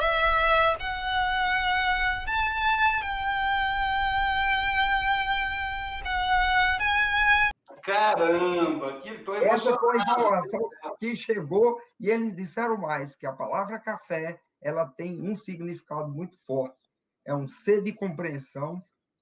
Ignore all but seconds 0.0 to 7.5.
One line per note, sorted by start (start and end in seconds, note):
0.00 0.75 E5
0.79 2.26 F#5
2.26 3.01 A5
3.01 6.01 G5
6.04 6.79 F#5
6.79 7.51 G#5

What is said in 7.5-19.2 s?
Caramba, que tô Essa foi a informação que chegou e eles disseram mais, que a palavra café ela tem um significado muito forte. É um C de compreensão,